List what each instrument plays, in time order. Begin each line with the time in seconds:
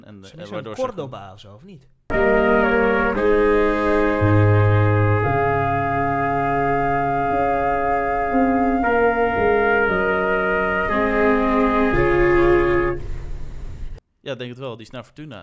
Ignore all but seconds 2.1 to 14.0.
2.10 tuba G3, viola A#3, trumpet A#4, flute D#5
2.62 flute C#5
3.15 tuba G#3, viola D#4, trumpet G#4, flute C5
4.19 tuba G#2
5.21 tuba C#3, viola C#4, flute F5
7.29 tuba C#4
8.31 tuba C4
8.83 tuba A#3, trumpet A#4
9.37 tuba G#3
9.87 tuba F#3, flute D#5
10.88 tuba G#3, viola C4, trumpet G#4
11.93 tuba C#3, viola F4, flute C#5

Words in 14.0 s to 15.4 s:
Ja, denk het wel. Die is naar Fortuna.